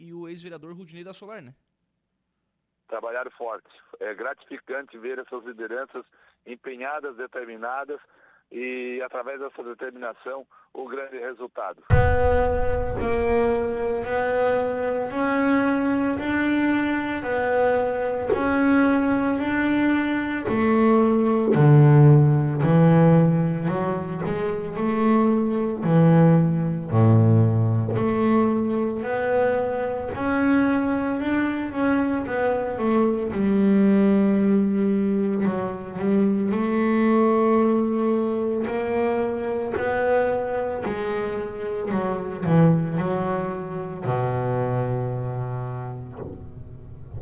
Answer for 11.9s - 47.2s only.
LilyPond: \new Staff \with { instrumentName = "double bass" } { \time 4/4 \tempo 4 = 56 b4 ais4 b4 cis'4 | d'4 b4 cis'4 d'4 | a4 d4 e4 fis8 gis8 | a4 e4 a,4 a4 |
b4 cis'4 d'8 cis'8 b8 a8 | g2 fis8 g8 a4~ | a4 ais4 b4 gis4 | fis8 e8 fis4 b,2 | }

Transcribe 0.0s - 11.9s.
e o ex-vereador Rudinei da Solar, né? Trabalharam forte. É gratificante ver essas lideranças empenhadas, determinadas e, através dessa determinação, o grande resultado.